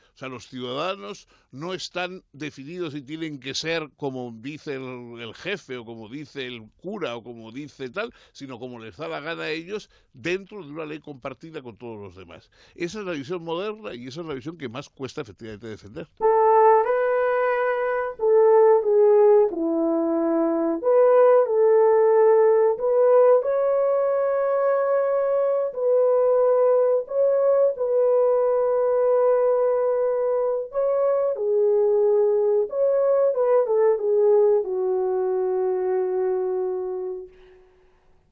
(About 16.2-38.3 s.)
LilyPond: \new Staff \with { instrumentName = "horn" } { \time 4/4 \tempo 4 = 91 a'4 b'2 a'4 | gis'4 e'2 b'4 | a'2 b'4 cis''4~ | cis''2~ cis''8 b'4.~ |
b'8 cis''4 b'2~ b'8~ | b'2 cis''4 gis'4~ | gis'4 cis''4 b'8 a'8 gis'4 | fis'1 | }